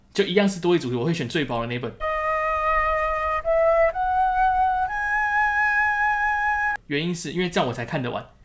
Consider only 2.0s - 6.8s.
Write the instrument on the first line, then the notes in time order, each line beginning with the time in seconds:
flute
2.00 D#5
3.44 E5
3.92 F#5
4.87 G#5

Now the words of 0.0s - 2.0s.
就一样是多一组题，我会选最薄的那一本。